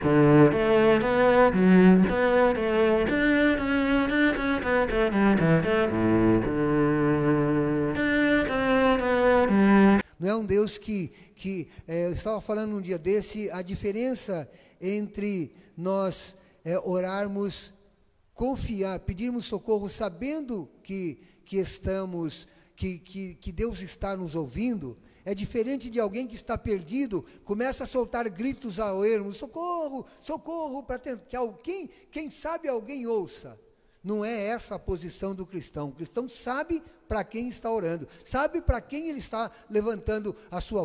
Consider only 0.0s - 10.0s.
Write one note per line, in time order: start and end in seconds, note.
0.03 0.52 D3
0.52 1.01 A3
1.01 1.52 B3
1.52 2.04 F#3
2.09 2.55 B3
2.55 3.07 A3
3.09 3.58 D4
3.58 4.09 C#4
4.09 4.35 D4
4.36 4.62 C#4
4.62 4.88 B3
4.90 5.11 A3
5.11 5.37 G3
5.39 5.63 E3
5.63 5.89 A3
5.90 6.41 A2
6.45 7.95 D3
7.95 8.46 D4
8.48 8.99 C4
8.99 9.48 B3
9.48 9.99 G3